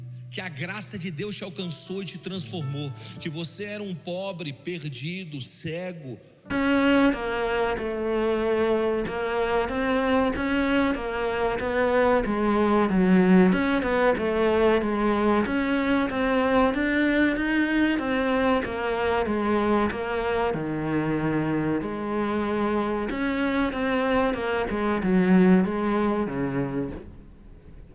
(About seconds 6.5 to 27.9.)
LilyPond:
\new Staff \with { instrumentName = "cello" } { \time 4/4 \tempo 4 = 94 cis'4 ais4 a2 | ais4 c'4 cis'4 ais4 | b4 gis4 fis4 cis'8 b8 | a4 gis4 cis'4 c'4 |
d'4 dis'4 c'4 ais4 | gis4 ais4 dis2 | gis2 cis'4 c'4 | ais8 gis8 fis4 gis4 cis4 | }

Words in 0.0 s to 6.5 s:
que a graça de Deus te alcançou e te transformou, que você era um pobre, perdido, cego,